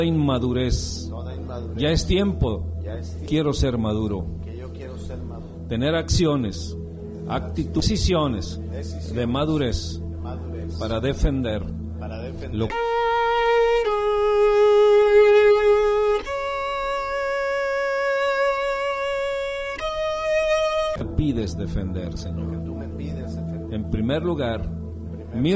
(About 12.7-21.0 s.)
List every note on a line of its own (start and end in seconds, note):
12.70 13.84 A#4
13.84 16.20 G#4
16.25 19.78 C#5
19.79 20.96 D#5